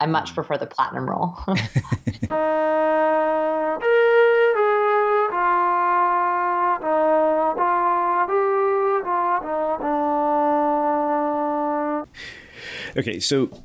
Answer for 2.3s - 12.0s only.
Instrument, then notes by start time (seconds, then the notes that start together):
trombone
2.30 D#4
3.81 A#4
4.55 G#4
5.30 F4
6.81 D#4
7.57 F4
8.28 G4
9.04 F4
9.42 D#4
9.81 D4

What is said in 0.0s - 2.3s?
I much mm. prefer the platinum rule.